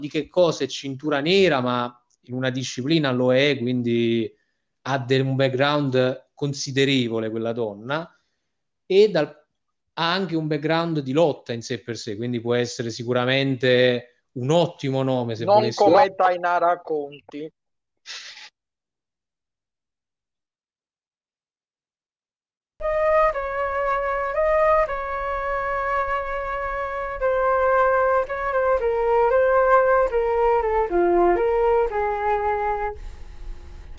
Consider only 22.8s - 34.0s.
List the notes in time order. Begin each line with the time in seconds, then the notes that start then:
22.80 D#5
23.33 C#5
24.34 D#5
24.87 C#5
27.20 C5
28.28 C#5
28.53 C5
28.80 A#4
29.30 C5
30.10 A#4
30.62 A4
30.90 F4
31.36 A#4
31.90 G#4